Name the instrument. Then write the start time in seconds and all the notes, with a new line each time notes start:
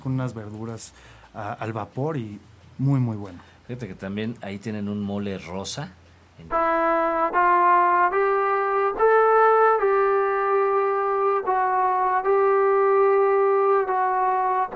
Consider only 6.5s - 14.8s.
trombone
6.51 E4
7.33 F4
8.11 G4
8.98 A4
9.79 G4
11.45 F#4
12.23 G4
13.87 F#4